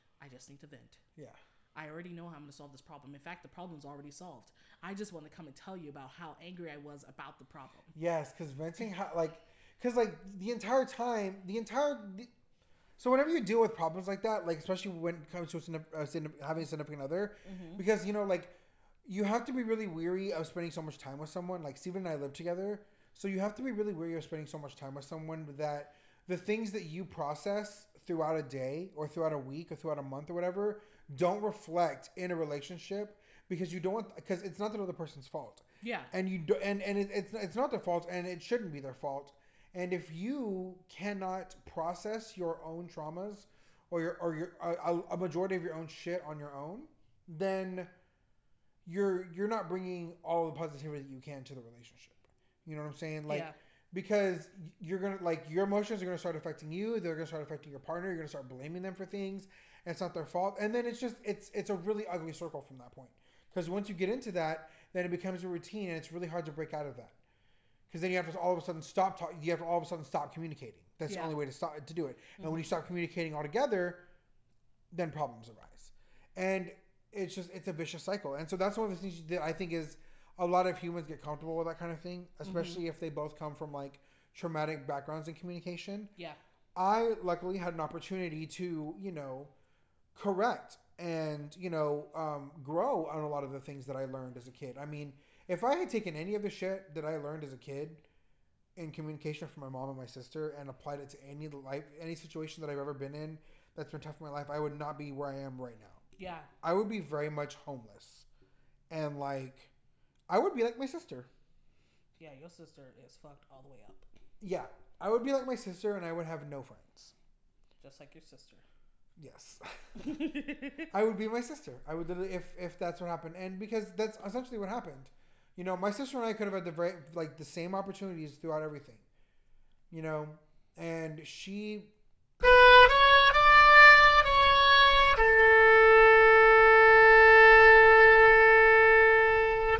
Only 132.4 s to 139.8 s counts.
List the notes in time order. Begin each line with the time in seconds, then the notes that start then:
132.43 B4
132.88 C#5
133.33 D5
134.24 C#5
135.17 A4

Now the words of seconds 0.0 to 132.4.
I just need to vent. Yeah. I already know how I'm going to solve this problem. In fact, the problem's already solved. I just want to come and tell you about how angry I was about the problem. Yes, because venting, ha- like, because like the entire time, the entire. The, so whenever you deal with problems like that, like especially when it comes to a, uh, having a significant other, because you know, like, you have to be really weary of spending so much time with someone. Like Steven and I live together, so you have to be really weary of spending so much time with someone that the things that you process throughout a day or throughout a week or throughout a month or whatever don't reflect in a relationship because you don't because it's not the other person's fault Yeah. and you do, and and it, it's it's not their fault and it shouldn't be their fault and if you cannot process your own traumas or your or your a, a majority of your own shit on your own then you're you're not bringing all the positivity that you can to the relationship you know what i'm saying like Yeah. because you're gonna like your emotions are gonna start affecting you. They're gonna start affecting your partner. You're gonna start blaming them for things, and it's not their fault. And then it's just it's it's a really ugly circle from that point. Because once you get into that, then it becomes a routine, and it's really hard to break out of that. Because then you have to all of a sudden stop talking. You have to all of a sudden stop communicating. That's the only way to stop to do it. And when you stop communicating altogether, then problems arise. And it's just it's a vicious cycle. And so that's one of the things that I think is a lot of humans get comfortable with that kind of thing, especially if they both come from like traumatic backgrounds in communication. Yeah. I luckily had an opportunity to, you know, correct and, you know, um, grow on a lot of the things that I learned as a kid. I mean, if I had taken any of the shit that I learned as a kid in communication from my mom and my sister and applied it to any life, any situation that I've ever been in that's been tough in my life, I would not be where I am right now. Yeah. I would be very much homeless. And like, I would be like my sister. Yeah, your sister is fucked all the way up. Yeah. I would be like my sister and I would have no friends. Just like your sister. Yes. I would be my sister. I would literally, if if that's what happened, and because that's essentially what happened. You know, my sister and I could have had the very like the same opportunities throughout everything. You know, and she